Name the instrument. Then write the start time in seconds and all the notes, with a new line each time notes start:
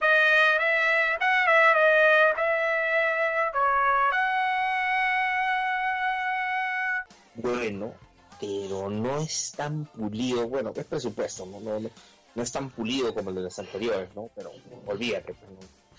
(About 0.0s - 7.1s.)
trumpet
0.01 D#5
0.58 E5
1.20 F#5
1.46 E5
1.74 D#5
2.36 E5
3.53 C#5
4.11 F#5